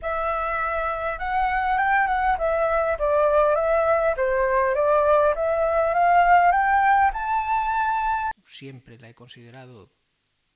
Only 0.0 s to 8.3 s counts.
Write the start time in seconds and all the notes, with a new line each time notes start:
0.02 E5
1.18 F#5
1.77 G5
2.07 F#5
2.38 E5
2.98 D5
3.55 E5
4.17 C5
4.74 D5
5.35 E5
5.94 F5
6.51 G5
7.13 A5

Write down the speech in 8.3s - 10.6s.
siempre la he considerado